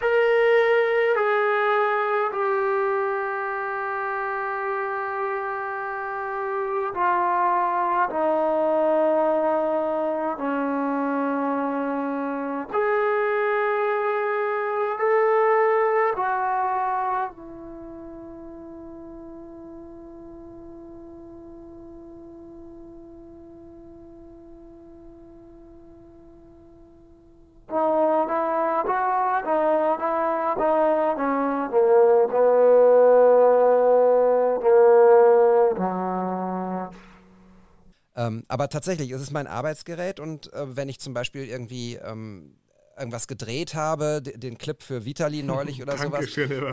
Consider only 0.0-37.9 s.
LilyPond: \new Staff \with { instrumentName = "trombone" } { \time 4/4 \tempo 4 = 52 ais'4 gis'4 g'2~ | g'2 f'4 dis'4~ | dis'4 cis'2 gis'4~ | gis'4 a'4 fis'4 e'4~ |
e'1~ | e'1 | dis'8 e'8 fis'8 dis'8 e'8 dis'8 cis'8 ais8 | b2 ais4 fis4 | }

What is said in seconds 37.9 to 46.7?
Ähm, aber tatsächlich ist es mein Arbeitsgerät und äh, wenn ich zum Beispiel irgendwie ähm, irgendwas gedreht habe, den Clip für Vitali neulich oder Dankeschön, sowas.